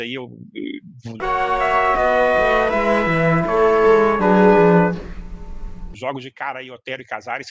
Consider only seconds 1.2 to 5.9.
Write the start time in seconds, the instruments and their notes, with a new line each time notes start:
1.20 cello A#3, trombone F#4, viola C#5, trumpet F#5
1.59 trumpet E5
1.96 cello B3, viola B4, trumpet D#5
2.37 cello A3
2.70 cello G#3, trombone E4, trumpet E5
3.06 cello E3
3.45 cello A3, viola A4, trumpet C#5
3.84 cello G#3
4.18 cello F#3, trombone D4, viola G#4, trumpet B4
4.57 cello F3